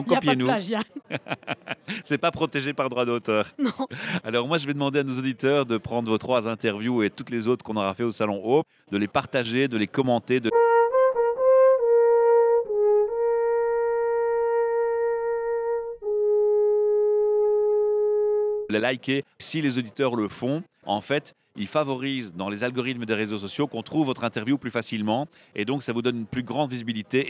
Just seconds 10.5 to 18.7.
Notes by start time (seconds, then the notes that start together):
10.51 A#4
10.90 C5
11.14 A#4
11.36 C5
11.79 A#4
12.65 G#4
13.08 A#4
16.02 G#4